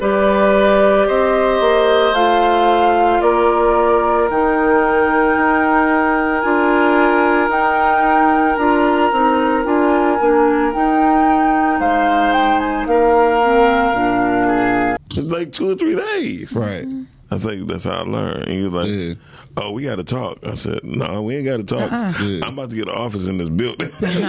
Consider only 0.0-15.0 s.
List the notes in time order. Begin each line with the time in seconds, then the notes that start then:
0.00 G3 G4 B4 D5
1.07 C4 C5 D#5
1.60 A#3
2.12 A3 F4 F5
3.21 A#3 A#4 D5
4.29 D#3 D#4 G5
5.35 D#4
6.41 D4 F4 G#5
7.48 D#4 G5
8.56 D4 F4 A#5
9.11 C4 D#4
9.63 D4 F4 G#5
10.20 A#3 D4
10.72 D#4 G5
11.79 G#3 C5 F5
12.32 G5
12.59 G#5
12.86 A#3 A#4 F5
13.41 C4
13.92 A#2 D4
14.47 G#4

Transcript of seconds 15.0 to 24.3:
for like two or three days." Right. I think that's how I learned. And he was like, Yeah. "Oh, we got to talk." I said, "No, we ain't got to talk. Uh-uh. Yeah. I'm about to get an office in this building." Uh-huh.